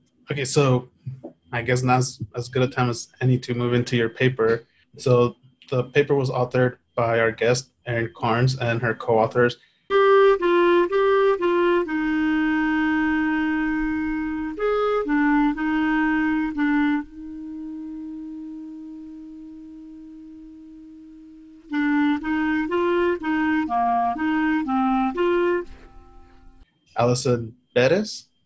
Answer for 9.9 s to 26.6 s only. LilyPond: \new Staff \with { instrumentName = "clarinet" } { \time 4/4 \tempo 4 = 122 g'4 f'4 g'4 f'4 | dis'1~ | dis'4. gis'4 d'4 dis'8~ | dis'4. d'4 dis'4.~ |
dis'1~ | dis'1 | d'4 dis'4 f'4 dis'4 | ais4 dis'4 c'4 f'4 | }